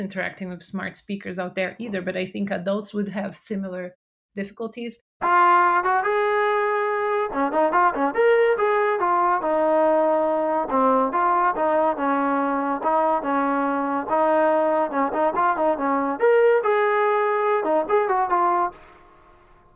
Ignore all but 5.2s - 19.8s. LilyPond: \new Staff \with { instrumentName = "trombone" } { \time 4/4 \tempo 4 = 142 f'4. fis'8 gis'2~ | gis'4 cis'8 dis'8 f'8 cis'8 ais'4 | gis'4 f'4 dis'2~ | dis'4 c'4 f'4 dis'4 |
cis'2 dis'4 cis'4~ | cis'4 dis'2 cis'8 dis'8 | f'8 dis'8 cis'4 ais'4 gis'4~ | gis'4. dis'8 gis'8 fis'8 f'4 | }